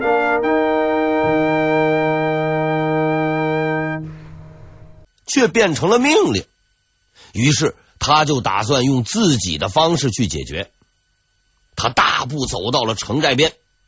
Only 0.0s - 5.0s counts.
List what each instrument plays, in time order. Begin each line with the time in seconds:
0.00 tuba A#3, trombone D4, horn A#4, trumpet F5
0.42 tuba D#4, trombone D#4, trumpet G5
1.23 tuba D#3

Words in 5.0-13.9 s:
却变成了命令。于是他就打算用自己的方式去解决。他大步走到了城寨边，